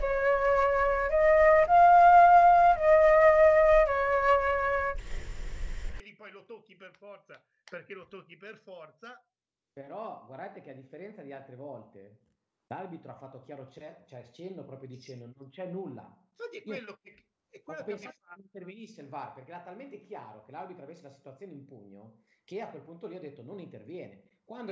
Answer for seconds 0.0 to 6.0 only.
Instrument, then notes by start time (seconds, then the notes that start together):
flute
0.00 C#5
1.10 D#5
1.67 F5
2.75 D#5
3.86 C#5